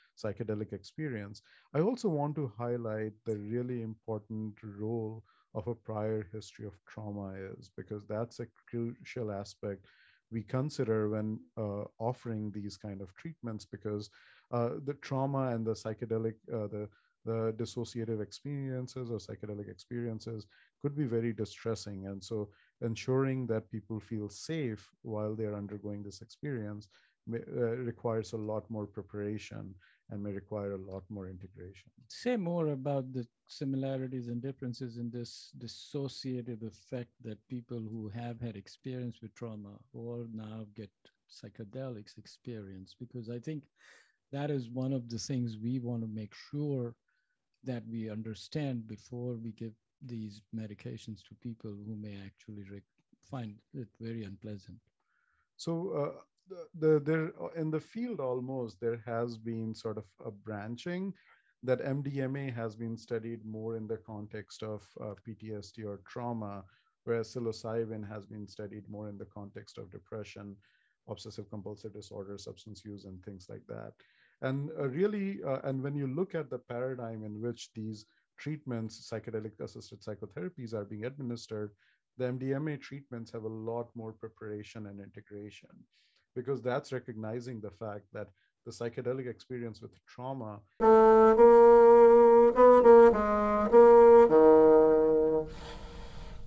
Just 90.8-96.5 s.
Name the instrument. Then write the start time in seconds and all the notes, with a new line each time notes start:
bassoon
90.80 A3
91.36 A#3
92.54 B3
92.82 A#3
93.11 G#3
93.71 A#3
94.28 D#3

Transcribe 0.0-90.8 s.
psychedelic experience. I also want to highlight the really important role of a prior history of trauma is because that's a crucial aspect we consider when uh, offering these kind of treatments because uh, the trauma and the psychedelic uh, the the dissociative experiences or psychedelic experiences could be very distressing. And so ensuring that people feel safe while they're undergoing this experience may, uh, requires a lot more preparation and may require a lot more integration. Say more about the similarities and differences in this dissociative effect that people who have had experience with trauma or now get psychedelics experience, because I think that is one of the things we want to make sure that we understand before we give these medications to people who may actually find it very unpleasant. So uh, the, the there in the field almost there has been sort of a branching that MDMA has been studied more in the context of uh, PTSD or trauma, whereas psilocybin has been studied more in the context of depression, obsessive compulsive disorder, substance use, and things like that. And uh, really, uh, and when you look at the paradigm in which these treatments, psychedelic assisted psychotherapies, are being administered, the MDMA treatments have a lot more preparation and integration because that's recognizing the fact that the psychedelic experience with trauma